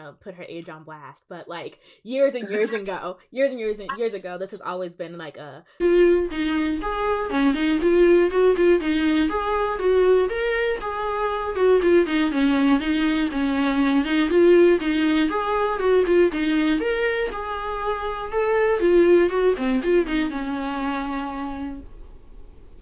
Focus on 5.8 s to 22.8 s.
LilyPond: \new Staff \with { instrumentName = "viola" } { \time 4/4 \tempo 4 = 120 f'4 dis'4 gis'4 cis'8 dis'8 | f'4 fis'8 f'8 dis'4 gis'4 | fis'4 ais'4 gis'4. fis'8 | f'8 dis'8 cis'4 dis'4 cis'4~ |
cis'8 dis'8 f'4 dis'4 gis'4 | fis'8 f'8 dis'4 ais'4 gis'4~ | gis'4 a'4 f'4 fis'8 c'8 | f'8 dis'8 cis'2. | }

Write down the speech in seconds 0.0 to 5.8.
to put her age on blast, but like years and years ago, years and years and years ago, this has always been like a